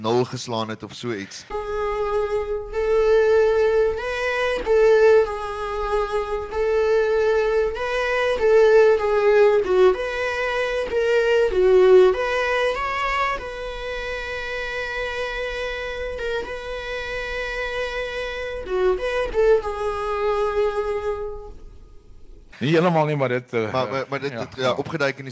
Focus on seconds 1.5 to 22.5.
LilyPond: \new Staff \with { instrumentName = "viola" } { \time 4/4 \tempo 4 = 96 gis'2 a'2 | b'4 a'4 gis'2 | a'2 b'4 a'4 | gis'4 fis'8 b'4. ais'4 |
fis'4 b'4 cis''4 b'4~ | b'2.~ b'8 ais'8 | b'2.~ b'8 fis'8 | b'8 a'8 gis'2. | }